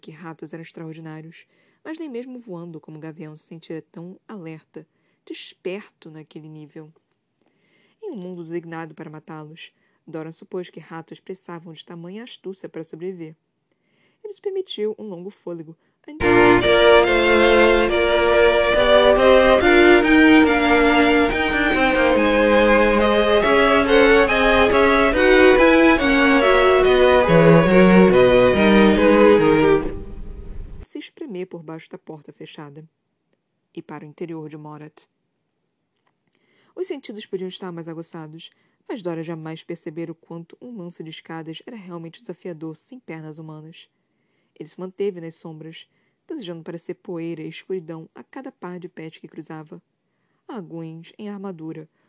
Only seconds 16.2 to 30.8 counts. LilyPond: <<
  \new Staff \with { instrumentName = "violin" } { \time 4/4 \tempo 4 = 141 ais'4 d''4 f''2 | d''2. dis''4 | f''4 g''4 f''2 | g''2 gis''2 |
dis''4 e''4 fis''4 gis''4 | e''4 fis''4 gis''4 fis''4 | e''4 dis''4 cis''2 | dis''2 b'4 ais'4 | }
  \new Staff \with { instrumentName = "violin" } { \time 4/4 f'4 ais'4 c''2 | ais'2 d''4 c''4 | ais'1~ | ais'4 c''2.~ |
c''4 cis''4 c''8 cis''8 dis''4 | cis''4 b'2 cis''4~ | cis''4 b'2 ais'4 | b'4 ais'4 gis'4. g'8 | }
  \new Staff \with { instrumentName = "viola" } { \time 4/4 d'4 f'2.~ | f'2 g'2 | f'4 dis'4 d'2 | dis'1 |
gis'2 a'4 gis'4~ | gis'4 fis'4 e'4 cis'4 | fis'2 gis'4 fis'4~ | fis'4 dis'2. | }
  \new Staff \with { instrumentName = "cello" } { \time 4/4 ais,4 ais4 a2 | ais2 b4 c'4 | d'4 dis'4 ais2 | dis'8 d'8 c'8 ais8 gis2~ |
gis4 cis'2 c'4 | cis'4 dis'4 e'4 ais4~ | ais4 b4 e4 fis4 | b,4 g4 gis4 dis4 | }
>>